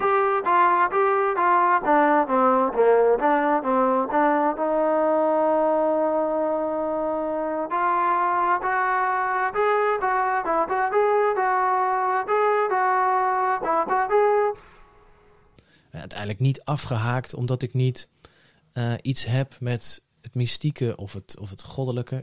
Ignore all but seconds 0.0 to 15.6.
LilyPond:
\new Staff \with { instrumentName = "trombone" } { \time 4/4 \tempo 4 = 132 g'4 f'4 g'4 f'4 | d'4 c'4 ais4 d'4 | c'4 d'4 dis'2~ | dis'1~ |
dis'4 f'2 fis'4~ | fis'4 gis'4 fis'4 e'8 fis'8 | gis'4 fis'2 gis'4 | fis'2 e'8 fis'8 gis'4 | }